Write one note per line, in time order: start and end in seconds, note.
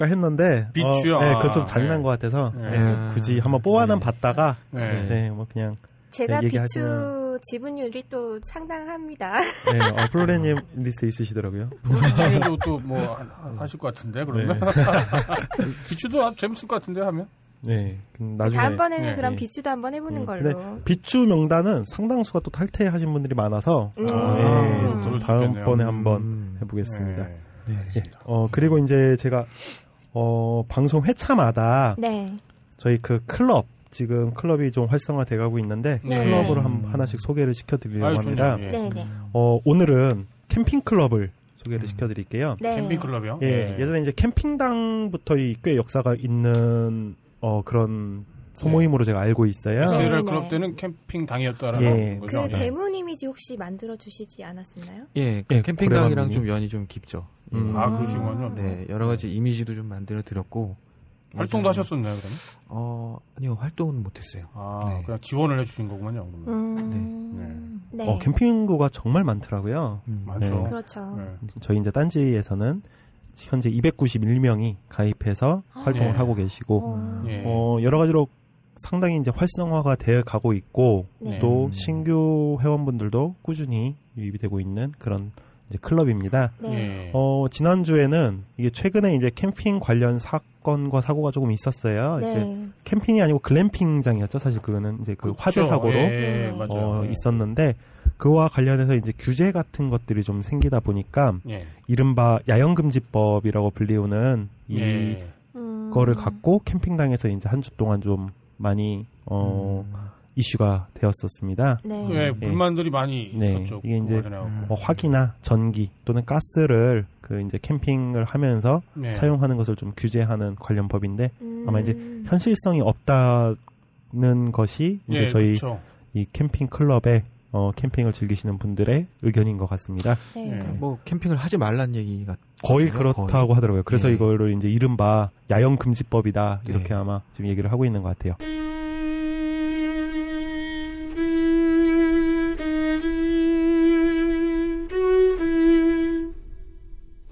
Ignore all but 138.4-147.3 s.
138.40 141.15 D#4
141.15 142.55 E4
142.59 143.01 D#4
143.01 144.87 E4
144.90 145.37 F#4
145.38 146.31 E4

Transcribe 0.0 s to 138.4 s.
했는데 비추요? 어, 네, 아, 그거 좀 잔인한 네. 것 같아서 네. 예, 굳이 한번 뽑아는 봤다가 네. 네, 뭐 그냥 제가 네, 비추 지분율이 또 상당합니다. 네, 어, 플로레님 리스트 있으시더라고요. 우리도 또뭐 하실 것 같은데 그러면 네. 비추도 재밌을 것 같은데 하면. 네, 나중에 다음번에는 네, 그럼 네. 비추도 한번 해보는 음, 걸로. 비추 명단은 상당수가 또 탈퇴하신 분들이 많아서 음. 아, 좀 그럴 수 다음번에. 한번 음. 해보겠습니다. 네. 네. 예. 어, 그리고 이제 제가, 어, 방송 회차마다 네. 저희 그 클럽, 지금 클럽이 좀 활성화돼 가고 있는데, 네. 클럽으로 한, 하나씩 소개를 시켜드리려고 아유, 합니다. 예. 네, 네. 어, 오늘은 캠핑 클럽을 소개를 시켜드릴게요. 네. 캠핑 클럽이요? 예, 예전에 이제 캠핑당부터 이꽤 역사가 있는, 어, 그런 소모임으로 제가 알고 있어요. 네. SLR 클럽 때는 캠핑 당이었다라는 예. 거죠. 그 예. 대문 이미지 혹시 만들어 주시지 않았었나요? 예, 예, 캠핑 당이랑 고래밤님이. 좀 연이 좀 깊죠. 예. 음. 아, 그러시군요. 네, 여러 가지 이미지도 좀 만들어 드렸고. 활동도 하셨었나요, 그러면? 어, 아니요, 활동은 못했어요. 아, 네. 그냥 지원을 해주신 거군요, 그러면. 음. 네. 어, 캠핑구가 정말 많더라고요. 음. 많죠. 네. 그렇죠. 네. 저희 이제 딴지에서는 현재 291명이 가입해서 활동을 네. 하고 계시고, 어. 예. 어, 여러 가지로 상당히 이제 활성화가 되어 가고 있고, 네. 또 음. 신규 회원분들도 꾸준히 유입이 되고 있는 그런 이제 클럽입니다. 네. 예. 어, 지난주에는 이게 최근에 이제 캠핑 관련 사건과 사고가 조금 있었어요. 이제 네. 캠핑이 아니고 글램핑장이었죠. 사실 그거는 이제 그 화재 그렇죠. 사고로 예, 네. 맞아요. 어, 예. 있었는데 그와 관련해서 이제 규제 같은 것들이 좀 생기다 보니까 예. 이른바 야영금지법이라고 불리우는 이 예. 음. 거를 갖고 캠핑장에서 이제 한주 동안 좀 많이 어 음. 이슈가 되었었습니다. 네. 그, 예, 불만들이 많이 네. 있었죠. 이게 이제. 뭐 화기나 전기 또는 가스를 그 이제 캠핑을 하면서 네. 사용하는 것을 좀 규제하는 관련 법인데 음. 아마 이제 현실성이 없다는 것이 이제 예, 저희 그렇죠. 이 캠핑 클럽의 어 캠핑을 즐기시는 분들의 의견인 것 같습니다. 네. 예. 뭐 캠핑을 하지 말란 얘기가 거의 거의. 그렇다고 하더라고요. 그래서 예. 이거를 이제 이른바 야영 금지법이다 이렇게 네. 아마 지금 얘기를 하고 있는 것 같아요.